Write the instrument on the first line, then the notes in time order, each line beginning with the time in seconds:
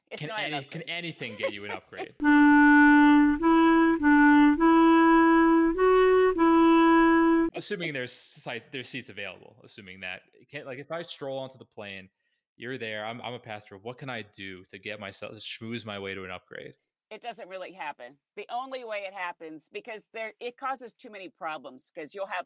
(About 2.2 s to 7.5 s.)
clarinet
2.20 D4
3.38 E4
3.99 D4
4.56 E4
5.74 F#4
6.35 E4